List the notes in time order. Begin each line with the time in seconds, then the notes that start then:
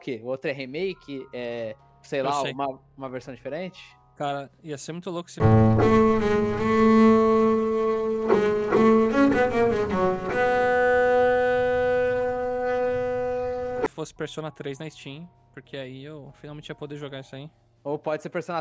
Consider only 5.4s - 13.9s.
5.40 A2
5.82 A3
6.20 G#3
6.58 A3
8.32 G#3
8.75 A3
9.11 C#4
9.33 B3
9.51 A#3
9.70 G#3
9.90 F#3
10.31 B3